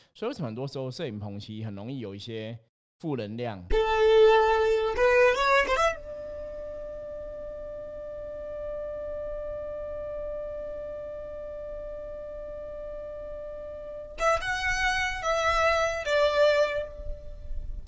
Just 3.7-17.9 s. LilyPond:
\new Staff \with { instrumentName = "violin" } { \time 4/4 \tempo 4 = 146 a'2. b'4 | cis''8. c''16 e''8 d''2~ d''8~ | d''1~ | d''1~ |
d''1~ | d''1~ | d''4. e''8 fis''2 | e''2 d''2 | }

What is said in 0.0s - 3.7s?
所以为什么很多时候摄影棚其实很容易有一些负能量？